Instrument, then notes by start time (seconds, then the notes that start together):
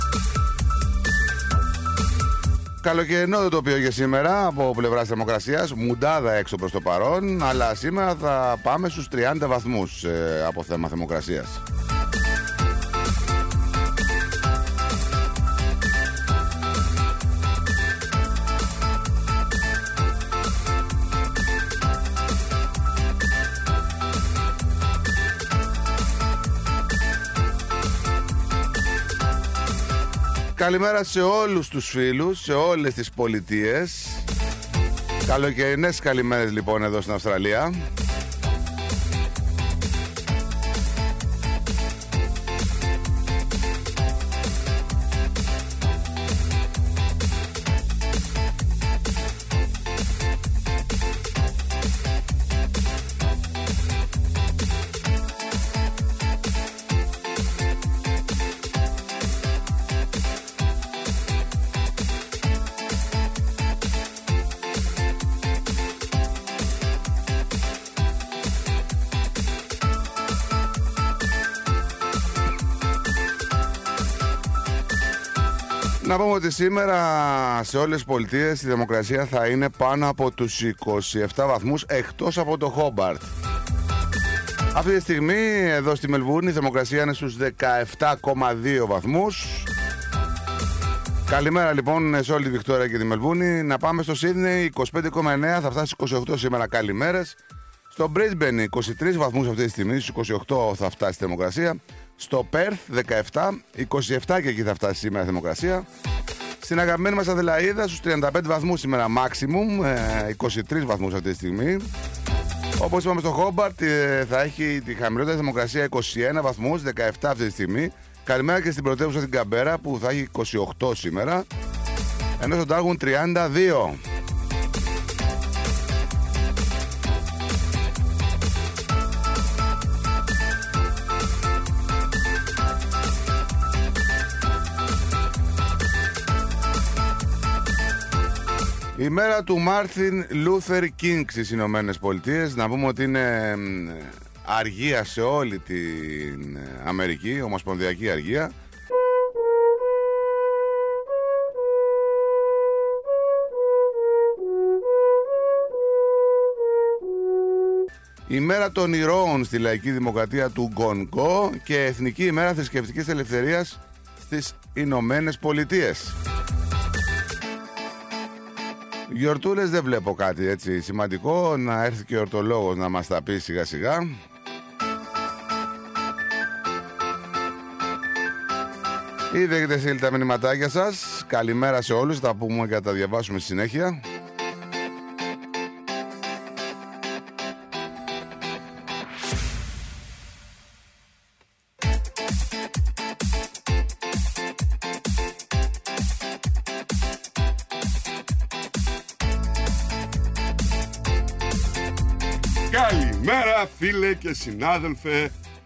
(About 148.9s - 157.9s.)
horn
148.90 B4
149.35 A#4
149.78 B4
151.06 C#5
151.54 B4
153.04 C#5
153.51 B4
153.93 A#4
154.37 F#4
154.81 B4
155.25 C#5
155.70 B4
156.55 A#4
157.01 F#4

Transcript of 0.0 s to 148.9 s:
Καλοκαιρινό το τοπίο για σήμερα από πλευράς θερμοκρασίας. Μουντάδα έξω προς το παρόν. Αλλά σήμερα θα πάμε στους 30 βαθμούς ε, από θέμα θερμοκρασίας. Καλημέρα σε όλους τους φίλους, σε όλες τις πολιτείες. Καλοκαιρινές καλημέρες λοιπόν εδώ στην Αυστραλία Να πούμε ότι σήμερα σε όλες τις πολιτείες η δημοκρασία θα είναι πάνω από τους 27 βαθμούς εκτός από το Χόμπαρτ. Αυτή τη στιγμή εδώ στη Μελβούρνη η δημοκρασία είναι στους 17,2 βαθμούς. Καλημέρα λοιπόν σε όλη τη Βικτόρια και τη Μελβούνη. Να πάμε στο Σίδνεϊ 25,9 θα φτάσει 28 σήμερα καλημέρες. Στο Brisbane 23 βαθμούς αυτή τη στιγμή, στους 28 θα φτάσει η θερμοκρασία. Στο Perth 17, 27 και εκεί θα φτάσει σήμερα η θερμοκρασία. Στην αγαπημένη μας Αδελαίδα στους 35 βαθμούς σήμερα maximum, 23 βαθμούς αυτή τη στιγμή. Όπως είπαμε στο Hobart ε, θα έχει τη χαμηλότερη θερμοκρασία 21 βαθμούς, 17 αυτή τη στιγμή. Καλημέρα και στην πρωτεύουσα την Καμπέρα που θα έχει 28 σήμερα. Ενώ στον Τάγουν 32. Η μέρα του Μάρτιν Λούθερ Κίνγκ στις Ηνωμένες Πολιτείες. Να πούμε ότι είναι αργία σε όλη την Αμερική Ομοσπονδιακή αργία.